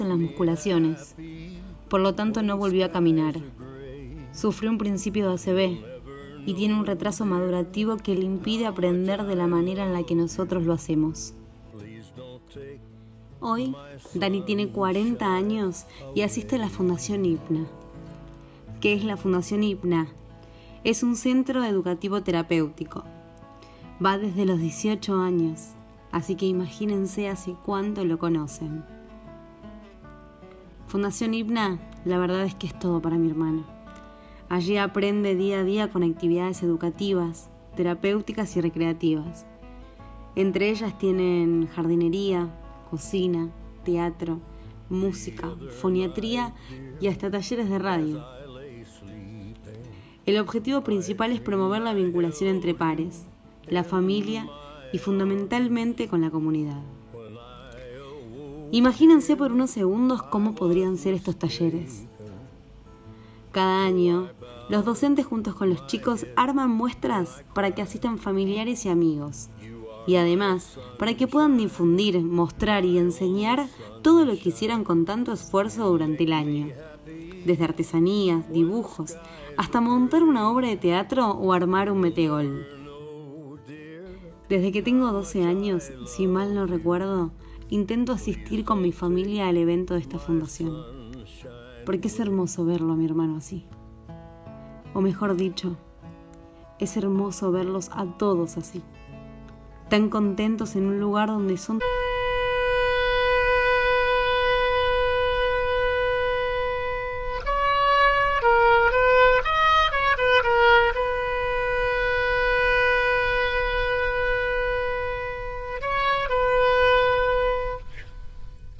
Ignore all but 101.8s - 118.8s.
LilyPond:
\new Staff \with { instrumentName = "oboe" } { \time 4/4 \tempo 4 = 120 b'1~ | b'1~ | b'2.~ b'16 cis''8.~ | cis''4~ cis''16 ais'4 b'4 dis''8.~ |
dis''16 cis''8 b'8 ais'4 b'4.~ b'16~ | b'1~ | b'1 | cis''4 b'2. | }